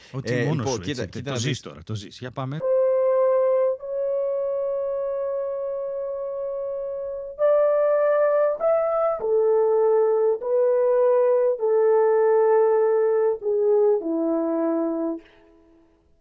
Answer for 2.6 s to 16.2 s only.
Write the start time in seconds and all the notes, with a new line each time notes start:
2.60 C5
3.79 C#5
7.38 D5
8.59 E5
9.20 A4
10.41 B4
11.58 A4
13.41 G#4
14.00 E4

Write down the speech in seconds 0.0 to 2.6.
Ότι Ε, μόνος λοιπόν, σου κοίτα- έτσι. κοίτα το να ζεις δεις. τώρα. Το ζεις. Για πάμε.